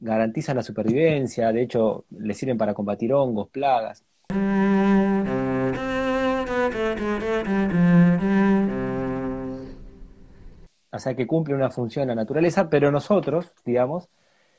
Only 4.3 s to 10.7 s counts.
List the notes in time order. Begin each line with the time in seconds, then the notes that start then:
4.30 G3
5.25 C3
5.75 C4
6.47 B3
6.73 A3
6.98 G#3
7.20 A3
7.45 G3
7.71 F3
8.18 G3
8.67 C3